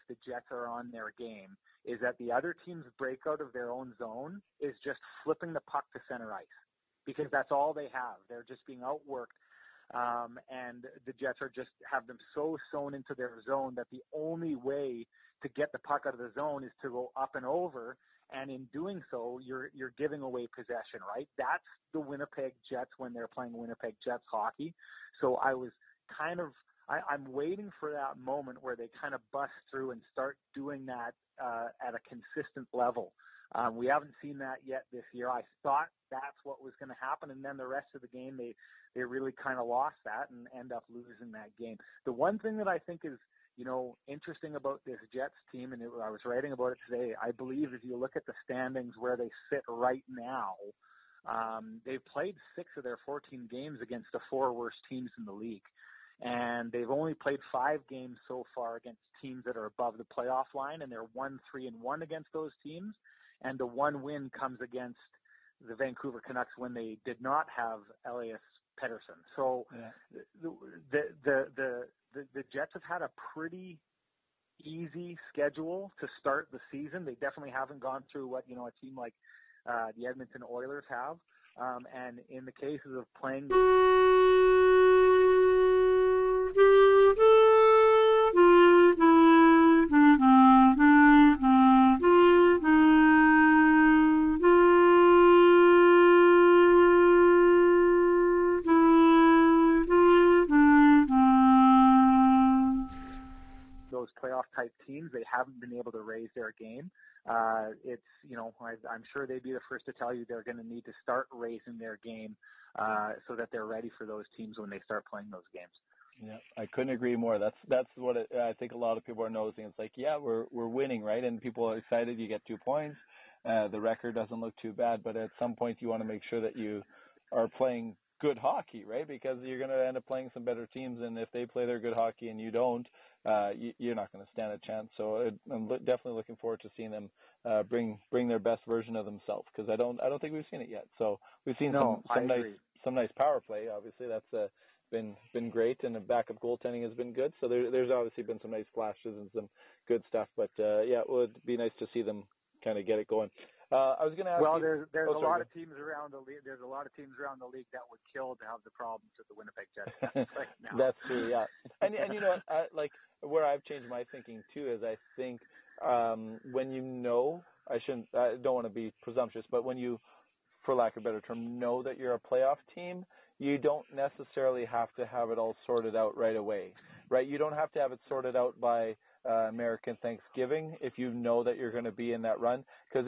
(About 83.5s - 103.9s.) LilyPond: \new Staff \with { instrumentName = "clarinet" } { \time 4/4 \tempo 4 = 99 fis'1~ | fis'4 g'4 a'2 | f'4 e'4. d'8 c'4 | d'4 c'4 f'4 dis'4~ |
dis'2 f'2~ | f'1~ | f'4 e'2 f'4 | d'4 c'2. | }